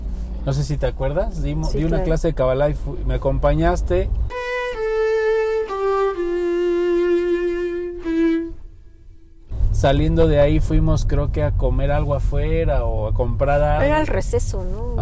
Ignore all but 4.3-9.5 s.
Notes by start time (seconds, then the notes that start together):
4.30 B4
4.73 A4
5.68 G4
6.14 F4
8.04 E4